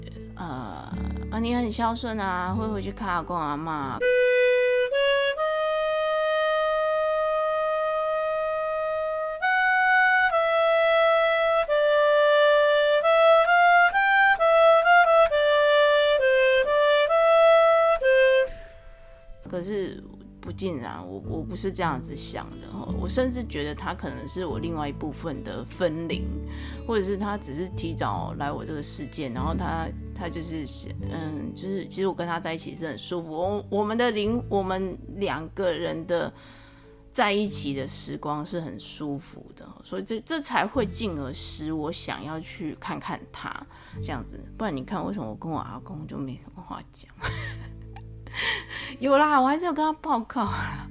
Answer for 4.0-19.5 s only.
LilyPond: \new Staff \with { instrumentName = "clarinet" } { \time 4/4 \tempo 4 = 133 b'2 cis''4 dis''4~ | dis''1~ | dis''1 | fis''2 e''2~ |
e''4 d''2. | e''4 f''4 g''4 e''4 | f''8 e''8 d''2 c''4 | d''4 e''2 c''4 | }